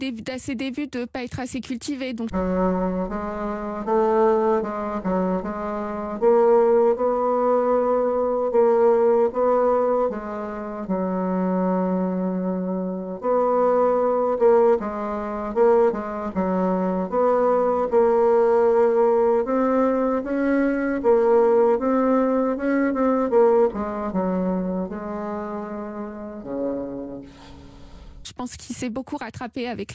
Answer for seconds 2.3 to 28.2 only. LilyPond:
\new Staff \with { instrumentName = "bassoon" } { \time 4/4 \tempo 4 = 77 fis4 gis4 a4 gis8 fis8 | gis4 ais4 b2 | ais4 b4 gis4 fis4~ | fis2 b4. ais8 |
gis4 ais8 gis8 fis4 b4 | ais2 c'4 cis'4 | ais4 c'4 cis'8 c'8 ais8 gis8 | fis4 gis2 cis4 | }